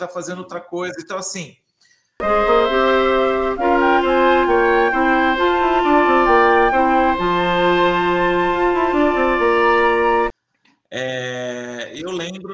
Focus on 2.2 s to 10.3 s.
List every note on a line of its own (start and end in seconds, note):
2.20 2.45 G#3
2.20 2.69 G#4
2.20 3.56 C5
2.20 2.64 D#5
2.46 2.68 A#3
2.64 3.57 C4
2.64 3.59 G4
2.64 3.53 E5
3.56 4.02 C#4
3.56 4.91 F4
3.56 4.02 A#4
3.56 3.79 F5
3.80 4.02 G5
4.02 4.47 C4
4.02 4.46 C5
4.02 4.46 G#5
4.46 4.92 A#3
4.46 4.91 C#5
4.46 5.36 G5
4.91 5.37 C4
4.91 5.36 E4
4.91 5.81 C5
5.36 6.71 F4
5.36 5.60 F4
5.36 6.25 A5
5.60 5.83 E4
5.84 6.06 D4
5.84 6.72 D5
6.06 6.27 C4
6.25 6.71 A#3
6.25 7.15 G5
6.71 7.16 C4
6.71 7.17 E4
6.71 8.96 C5
7.17 8.50 F3
7.17 10.30 F4
7.17 9.39 A5
8.50 8.73 F4
8.73 8.92 E4
8.92 9.14 D4
8.92 10.30 D5
9.15 9.37 C4
9.39 10.28 A#3
9.39 10.29 A#5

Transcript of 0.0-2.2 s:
estar tá fazendo outra coisa. Então, assim,